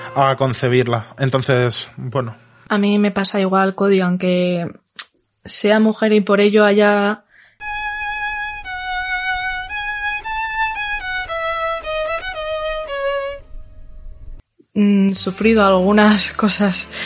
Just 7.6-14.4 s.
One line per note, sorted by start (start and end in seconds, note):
7.60 8.64 G#5
8.64 9.68 F#5
9.68 10.21 G#5
10.24 10.75 A5
10.75 11.00 G#5
11.00 11.26 F#5
11.28 11.80 E5
11.83 12.07 D#5
12.07 12.20 E5
12.21 12.33 F#5
12.33 12.86 D#5
12.87 13.40 C#5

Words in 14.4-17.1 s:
Mm, sufrido algunas cosas